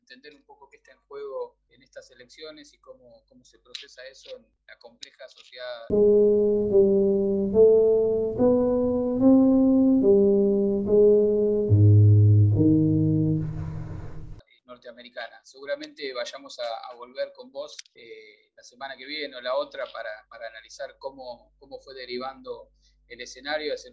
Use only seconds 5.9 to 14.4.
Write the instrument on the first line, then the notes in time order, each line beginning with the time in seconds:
tuba
5.90 G#3
6.70 G3
7.53 A3
8.38 B3
9.20 C4
10.02 G3
10.86 G#3
11.68 G#2
12.55 D#3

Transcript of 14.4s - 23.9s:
eh, norteamericana. Seguramente vayamos a, volver con vos eh, la semana que viene o la otra para, para, analizar cómo, cómo fue derivando el escenario y hacer